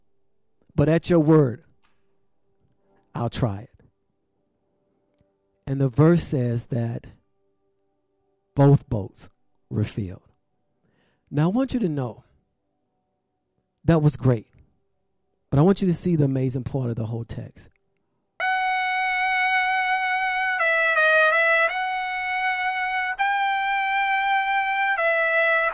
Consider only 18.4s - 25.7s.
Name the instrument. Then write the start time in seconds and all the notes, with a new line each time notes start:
trumpet
18.40 F#5
20.59 E5
20.95 D#5
21.31 E5
21.69 F#5
23.18 G5
24.97 E5